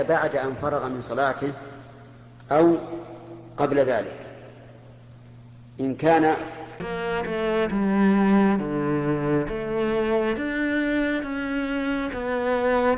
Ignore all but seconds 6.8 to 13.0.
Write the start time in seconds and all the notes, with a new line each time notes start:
6.80 A#3
7.25 A3
7.70 G3
8.58 D3
9.48 A3
10.36 D4
11.22 C#4
12.13 B3